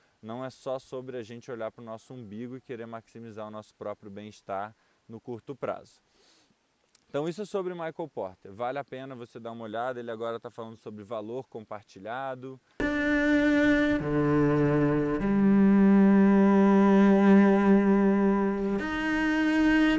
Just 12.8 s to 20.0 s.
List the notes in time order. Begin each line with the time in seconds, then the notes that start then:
12.80 D4
13.99 D3
15.19 G3
18.78 D#4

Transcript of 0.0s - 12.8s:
não é só sobre a gente olhar para o nosso umbigo e querer maximizar o nosso próprio bem-estar no curto prazo. Então isso é sobre Michael Porter. Vale a pena você dar uma olhada. Ele agora está falando sobre valor compartilhado